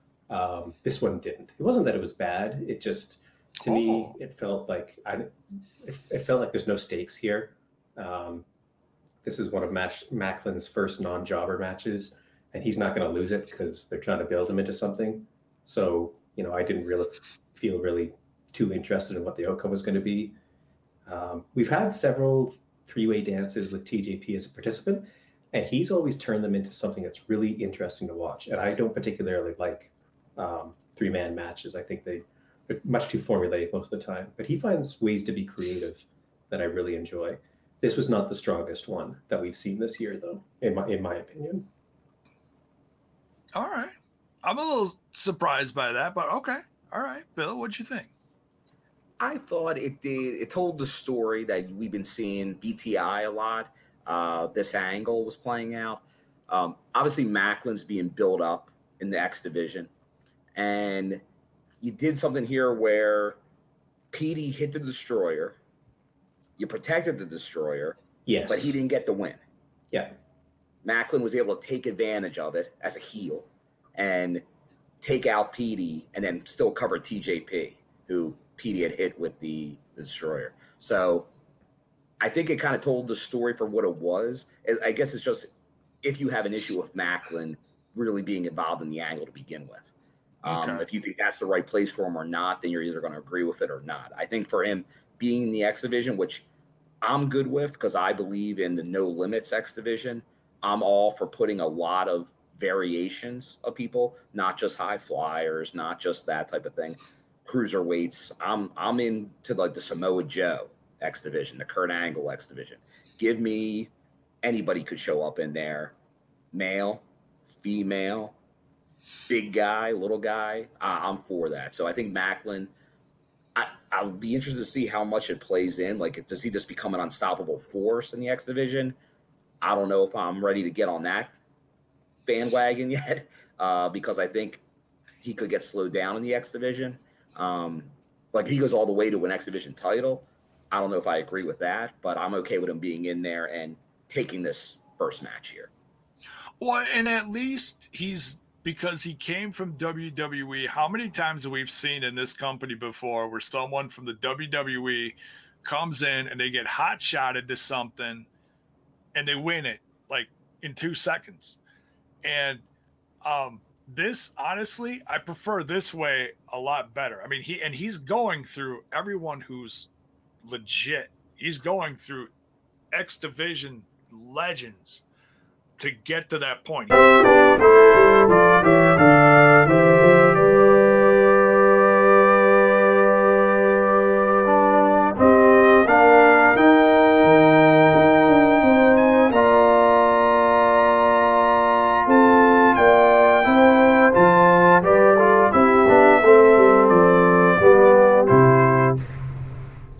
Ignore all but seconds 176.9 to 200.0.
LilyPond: <<
  \new Staff \with { instrumentName = "trumpet" } { \time 4/4 \tempo 4 = 87 e''8 d''8 c''4 d''8 e''8 f''4 | e''4 d''2.~ | d''1 | dis''4 f''4 g''2~ |
g''4. gis''8 ais''2~ | ais''2 a''4 g''4~ | g''4 a''4 d''4 e''4~ | e''4 d''2 c''4 | }
  \new Staff \with { instrumentName = "horn" } { \time 4/4 g'4 a'4. cis''8 d''4 | c''4 b'2.~ | b'1 | g'4 ais'2.~ |
ais'4 c''4 d''2~ | d''2 a'4 d''4 | c''2 b'8 a'8 g'4 | a'2 g'2 | }
  \new Staff \with { instrumentName = "trombone" } { \time 4/4 c'8 d'8 e'4 f'8 g'8 a'4 | g'1~ | g'2. d'4 | c'4 d'4 dis'2~ |
dis'2 f'2~ | f'1 | e'4 f'4 g'8 f'8 e'8 d'8 | c'2 b4 e'4 | }
  \new Staff \with { instrumentName = "tuba" } { \time 4/4 c'8 b8 a8 g8 f8 e8 d4 | e8 f8 g2.~ | g1 | c'4 ais4 dis'4 dis4 |
dis'8 d'8 c'4 ais2~ | ais2 c'4 ais4 | c'4 f4 g4 c'8 b8 | a8 g8 f4 g4 c4 | }
>>